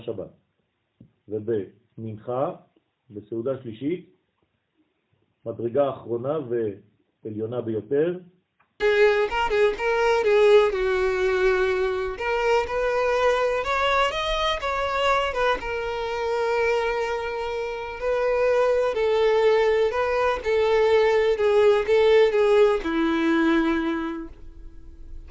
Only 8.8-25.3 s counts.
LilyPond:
\new Staff \with { instrumentName = "violin" } { \time 4/4 \tempo 4 = 124 gis'4 ais'8 gis'8 ais'4 gis'4 | fis'2. ais'4 | b'2 cis''4 dis''4 | cis''4. b'8 ais'2~ |
ais'2. b'4~ | b'4 a'2 b'4 | a'2 gis'4 a'4 | gis'4 e'2. | }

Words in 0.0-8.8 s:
שבת. ובמנחה, בסעודה שלישית, מדרגה אחרונה ועליונה ביותר,